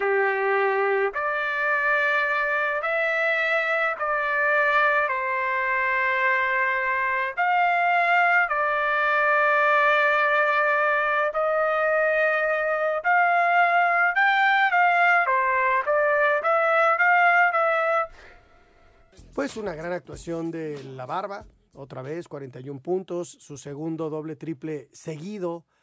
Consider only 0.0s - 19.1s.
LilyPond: \new Staff \with { instrumentName = "trumpet" } { \time 4/4 \tempo 4 = 106 g'2 d''2~ | d''4 e''2 d''4~ | d''4 c''2.~ | c''4 f''2 d''4~ |
d''1 | dis''2. f''4~ | f''4 g''4 f''4 c''4 | d''4 e''4 f''4 e''4 | }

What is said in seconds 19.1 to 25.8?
Pues una gran actuación de la Barba, otra vez 41 puntos, su segundo doble triple seguido,